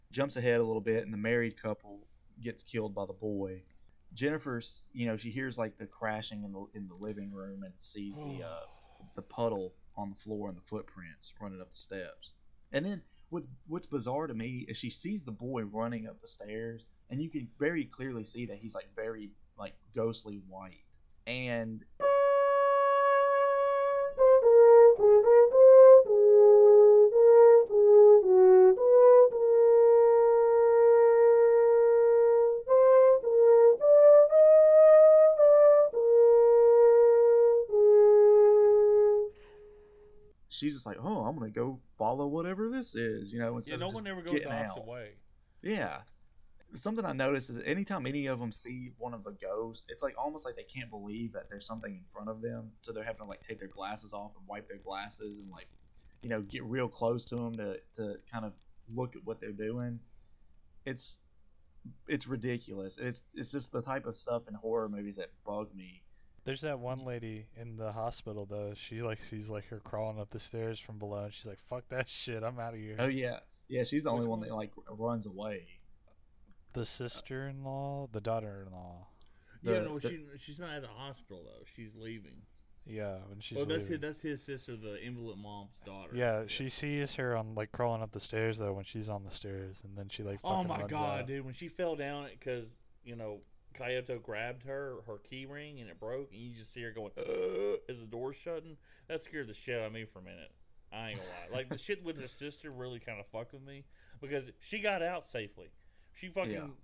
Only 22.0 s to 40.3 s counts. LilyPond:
\new Staff \with { instrumentName = "horn" } { \time 4/4 \tempo 4 = 111 cis''1 | c''8 ais'4 gis'8 ais'8 c''4 gis'8~ | gis'4. ais'4 gis'4 fis'8~ | fis'8 b'4 ais'2~ ais'8~ |
ais'2.~ ais'8. c''16~ | c''8. ais'4 d''4 dis''4~ dis''16~ | dis''8. d''4 ais'2~ ais'16~ | ais'4 gis'2. | }